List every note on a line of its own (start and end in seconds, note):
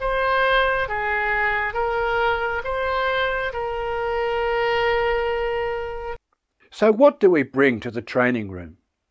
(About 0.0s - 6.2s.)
0.00 0.88 C5
0.88 1.73 G#4
1.73 2.61 A#4
2.64 3.52 C5
3.53 6.16 A#4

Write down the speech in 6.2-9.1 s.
So, what do we bring to the training room?